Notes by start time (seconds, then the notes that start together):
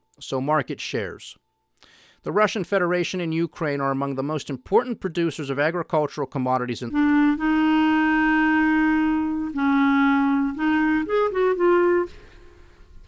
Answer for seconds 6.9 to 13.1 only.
6.90 D4
7.37 D#4
9.53 C#4
10.54 D#4
11.05 G#4
11.31 F#4
11.55 F4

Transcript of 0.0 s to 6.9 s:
So, market shares. The Russian Federation and Ukraine are among the most important producers of agricultural commodities in